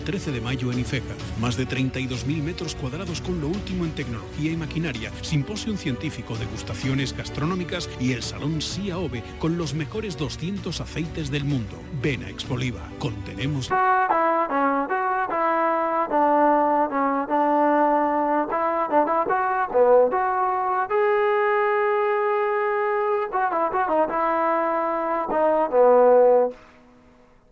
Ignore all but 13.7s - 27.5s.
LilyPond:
\new Staff \with { instrumentName = "trombone" } { \time 4/4 \tempo 4 = 150 fis'4 e'4 cis'4 fis'4 | e'2 d'2 | cis'4 d'2. | e'4 d'8 e'8 fis'4 b4 |
fis'2 gis'2~ | gis'1 | fis'8 e'8 fis'8 dis'8 e'2~ | e'4 dis'4 b2 | }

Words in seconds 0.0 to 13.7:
13 de mayo en Ifeja. Más de 32.000 metros cuadrados con lo último en tecnología y maquinaria, simposio científico, degustaciones gastronómicas y el salón SIAOVE con los mejores 200 aceites del mundo. Ven a Expoliva, contenemos